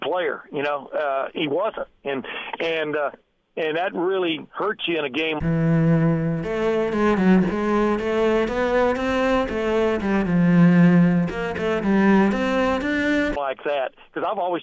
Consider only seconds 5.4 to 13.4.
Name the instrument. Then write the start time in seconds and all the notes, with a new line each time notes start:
cello
5.41 E3
6.43 A3
6.92 G#3
7.17 F#3
7.50 G#3
7.99 A3
8.48 B3
8.96 C4
9.49 A3
10.00 G3
10.25 F3
11.29 A#3
11.57 A3
11.82 G3
12.32 C4
12.81 D4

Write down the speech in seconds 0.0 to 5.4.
player, you know. Uh, he wasn't, and and uh, and that really hurts you in a game